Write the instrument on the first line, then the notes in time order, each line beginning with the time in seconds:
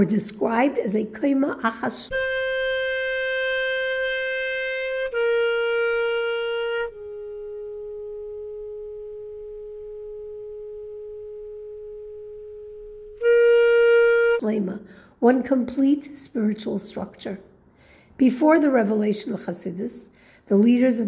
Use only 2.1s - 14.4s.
clarinet
2.11 C5
5.12 A#4
6.88 G#4
13.20 A#4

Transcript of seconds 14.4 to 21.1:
shlema, one complete spiritual structure. Before the revelation of Hasidus, the leaders of